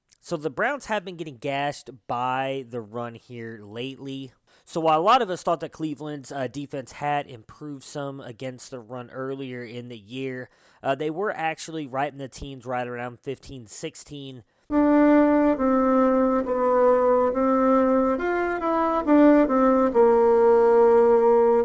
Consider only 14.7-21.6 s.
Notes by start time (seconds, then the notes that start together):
14.70 D4
15.57 C4
16.45 B3
17.33 C4
18.18 F4
18.60 E4
19.05 D4
19.47 C4
19.93 A#3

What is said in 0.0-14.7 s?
so the Browns have been getting gashed by the run here lately. So while a lot of us thought that Cleveland's uh, defense had improved some against the run earlier in the year, uh, they were actually right in the teens, right around 15 16